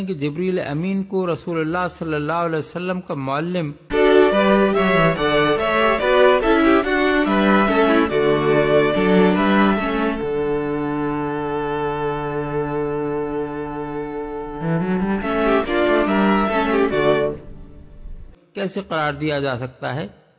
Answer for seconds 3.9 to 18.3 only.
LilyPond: <<
  \new Staff \with { instrumentName = "violin" } { \time 4/4 \tempo 4 = 143 d''2 e''4 fis''4 | e''4 d''4 e''4 fis''4 | e''2 d''2~ | d''4 e''2 fis''4~ |
fis''1~ | fis''1~ | fis''2. e''4 | d''4 e''2 d''4 | }
  \new Staff \with { instrumentName = "violin" } { \time 4/4 a'4 b'4 cis''4 d''4 | cis''4 b'4 a'8 g'8 fis'4 | b'4 a'8 e'8 fis'2 | a'4 b'4 a'2~ |
a'1~ | a'1~ | a'2.~ a'8 g'8 | f'4 ais'4 a'8 g'8 fis'4 | }
  \new Staff \with { instrumentName = "viola" } { \time 4/4 fis'4 g'2 a'4~ | a'8 g'8 fis'4 e'4 d'4~ | d'4 cis'4 a2 | d'2 cis'4 d'4~ |
d'1~ | d'1~ | d'2. cis'4 | d'2 cis'4 a4 | }
  \new Staff \with { instrumentName = "cello" } { \time 4/4 d'4 g4 fis8 e8 d4 | a4 b4 cis'4 d'4 | g4 a4 d2 | fis4 g4 a4 d4~ |
d1~ | d1~ | d4. e8 fis8 g8 a4 | ais8 a8 g4 a4 d4 | }
>>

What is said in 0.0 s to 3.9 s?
کہ جبریل امین کو رسول اللہ صلی اللہ علیہ وسلم کا معلم